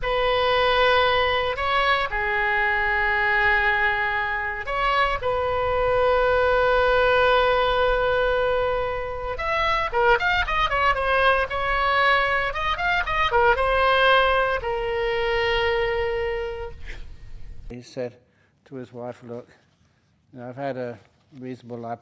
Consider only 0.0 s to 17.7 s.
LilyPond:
\new Staff \with { instrumentName = "oboe" } { \time 4/4 \tempo 4 = 115 b'2. cis''4 | gis'1~ | gis'4 cis''4 b'2~ | b'1~ |
b'2 e''4 ais'8 f''8 | dis''8 cis''8 c''4 cis''2 | dis''8 f''8 dis''8 ais'8 c''2 | ais'1 | }